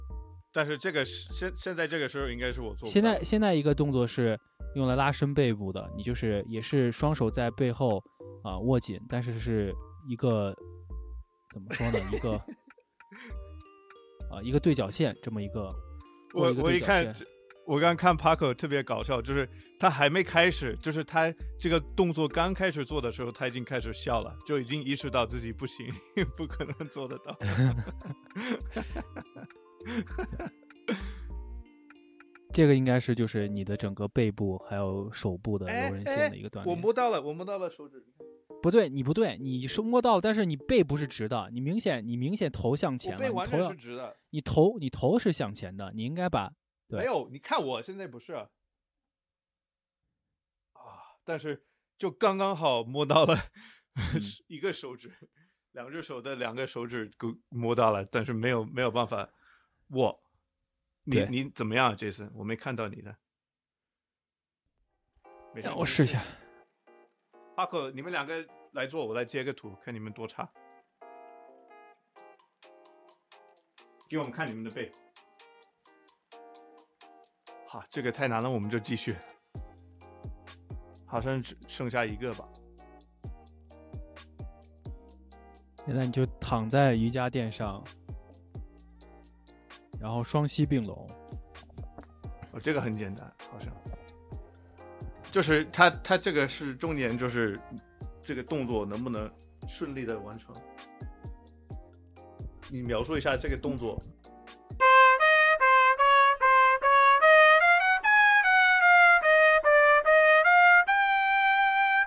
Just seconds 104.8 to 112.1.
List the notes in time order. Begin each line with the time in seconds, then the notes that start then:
104.80 C5
105.19 D#5
105.60 C5
105.97 C#5
106.40 C5
106.82 C#5
107.20 D#5
107.60 F5
107.80 F#5
108.03 G#5
108.43 F#5
108.81 F5
109.22 D#5
109.63 D5
110.04 D#5
110.44 F5
110.86 G5